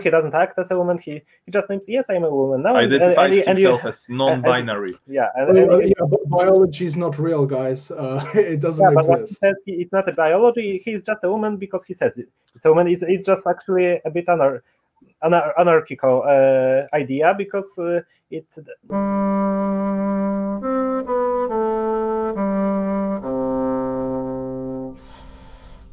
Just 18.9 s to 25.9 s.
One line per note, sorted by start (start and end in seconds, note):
18.90 20.60 G3
20.60 21.03 C4
21.05 21.48 B3
21.48 22.34 A3
22.34 23.20 G3
23.21 24.92 C3